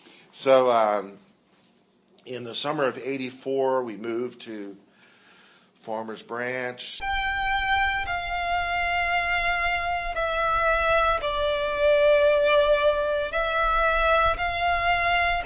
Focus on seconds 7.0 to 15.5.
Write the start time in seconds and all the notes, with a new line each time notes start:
7.00 G5
8.06 F5
10.15 E5
11.21 D5
13.32 E5
14.37 F5